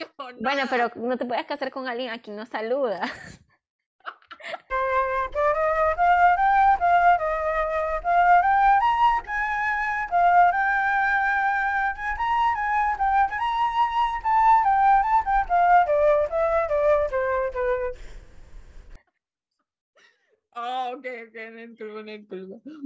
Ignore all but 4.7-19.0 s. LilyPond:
\new Staff \with { instrumentName = "flute" } { \time 4/4 \tempo 4 = 145 c''4. d''8 dis''4 f''4 | g''4 f''4 dis''2 | f''4 g''4 ais''4 gis''4~ | gis''4 f''4 g''2~ |
g''4. gis''8 ais''4 gis''4 | g''8. gis''16 ais''2 a''4 | g''4 a''8 g''8 f''4 d''4 | e''4 d''4 c''4 b'4 | }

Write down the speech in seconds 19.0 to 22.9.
Oh, ok, ok, no disculpa,